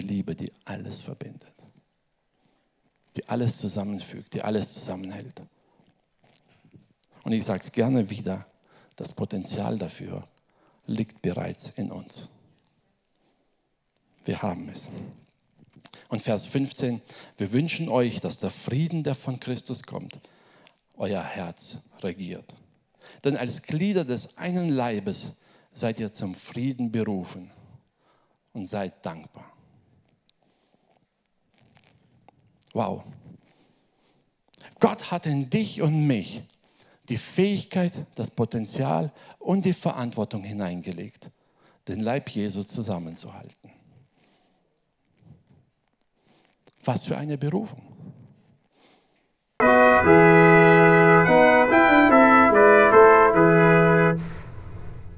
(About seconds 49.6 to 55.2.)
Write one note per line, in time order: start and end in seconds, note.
49.60 50.01 B3
49.60 50.04 F#4
49.60 52.07 B4
49.60 50.02 D#5
50.03 51.27 E3
50.03 51.27 G#4
50.03 51.24 E5
51.24 51.68 B3
51.24 51.68 D#4
51.24 51.65 F#5
51.69 54.16 E4
51.69 51.88 E4
51.69 52.11 G5
51.88 52.08 D4
52.09 52.50 C4
52.09 52.51 A4
52.09 52.52 E5
52.50 52.91 G#3
52.50 52.91 B4
52.50 52.92 D5
52.91 53.33 A3
52.91 53.32 A4
52.91 53.33 C5
53.33 54.15 E3
53.33 54.18 G#4
53.33 54.17 B4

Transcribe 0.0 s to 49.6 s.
Liebe, die alles verbindet, die alles zusammenfügt, die alles zusammenhält. Und ich sage es gerne wieder, das Potenzial dafür liegt bereits in uns. Wir haben es. Und Vers 15, wir wünschen euch, dass der Frieden, der von Christus kommt, euer Herz regiert. Denn als Glieder des einen Leibes seid ihr zum Frieden berufen und seid dankbar. Wow. Gott hat in dich und mich die Fähigkeit, das Potenzial und die Verantwortung hineingelegt, den Leib Jesu zusammenzuhalten. Was für eine Berufung.